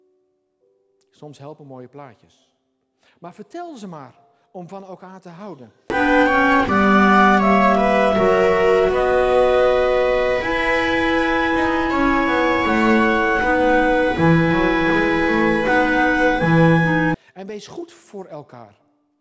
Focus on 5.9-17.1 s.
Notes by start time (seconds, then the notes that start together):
5.90 B3 D4 B4 G5
6.26 C#4 C#5
6.66 G3 B3 D5 F#5
7.38 A#3 C#5 E5
7.76 B4
8.15 F#3 F#4 A#4
8.89 B3 B4 D#5
10.40 E4 G#5
11.54 D#4
11.89 C#4 C#5
12.27 B3
12.65 A3 F#5
13.40 B3 D#4 B4
14.15 E3 E4 G#5
14.51 F#3
14.92 G#3
15.28 A3
15.64 B3 D#4 F#5
16.39 E3 E4 G#5
16.83 D#4